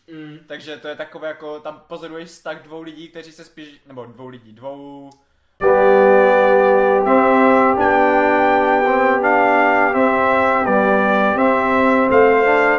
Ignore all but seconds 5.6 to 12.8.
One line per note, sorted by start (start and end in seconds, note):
5.60 7.04 G3
5.60 7.06 B3
5.60 12.10 G4
5.60 7.04 D5
7.04 7.77 C4
7.04 7.76 C4
7.04 7.77 E5
7.76 9.93 B3
7.76 8.84 D4
7.76 9.22 G5
8.85 9.21 C4
9.21 9.93 D4
9.21 9.93 F5
9.93 10.65 C4
9.93 10.64 C4
9.93 10.65 E5
10.64 11.36 G3
10.64 11.35 B3
10.64 11.37 D5
11.35 12.08 C4
11.35 12.44 C4
11.35 12.09 E5
12.10 12.79 A3
12.10 12.79 C5
12.10 12.79 F5
12.44 12.79 D4